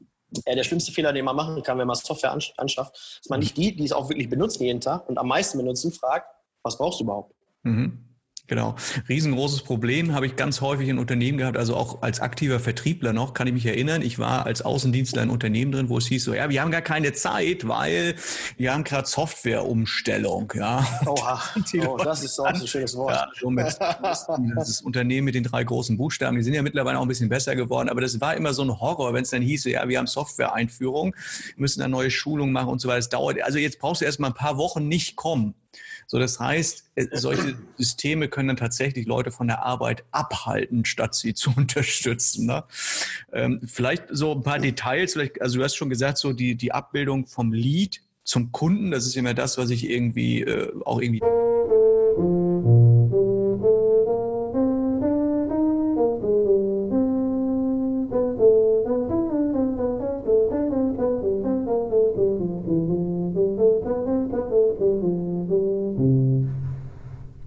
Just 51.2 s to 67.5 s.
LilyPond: \new Staff \with { instrumentName = "tuba" } { \time 4/4 \tempo 4 = 126 ais4 a4 f4 ais,4 | g4 a4 ais4 c'4 | d'4 dis'4 ais8 gis8 g4 | c'2~ c'8 b8 a4 |
b8 e'8 d'8 c'8 b8 cis'8 a8 d'8 | c'8 b8 g8 c'8 ais8 a8 g8 f8 | e8 f4 g8 a8 b8 c'8 b8 | a8 g8 f4 g4 c4 | }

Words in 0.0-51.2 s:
ja, der schlimmste Fehler, den man machen kann, wenn man Software anschafft, dass man nicht die, die es auch wirklich benutzen jeden Tag und am meisten benutzen, fragt, was brauchst du überhaupt? Mhm. Genau. Riesengroßes Problem habe ich ganz häufig in Unternehmen gehabt, also auch als aktiver Vertriebler noch, kann ich mich erinnern. Ich war als Außendienstler in Unternehmen drin, wo es hieß so, ja, wir haben gar keine Zeit, weil wir haben gerade Softwareumstellung, ja. Oha, oh, das ist auch ein schönes Wort. Ja, somit, das ist Unternehmen mit den drei großen Buchstaben, die sind ja mittlerweile auch ein bisschen besser geworden, aber das war immer so ein Horror, wenn es dann hieß, ja, wir haben Software-Einführung, müssen eine neue Schulung machen und so weiter. Es dauert, also jetzt brauchst du erst mal ein paar Wochen nicht kommen. So, das heißt, äh, solche Systeme können dann tatsächlich Leute von der Arbeit abhalten, statt sie zu unterstützen. Ne? Ähm, vielleicht so ein paar Details, vielleicht, also du hast schon gesagt, so die, die Abbildung vom Lead zum Kunden, das ist immer das, was ich irgendwie äh, auch irgendwie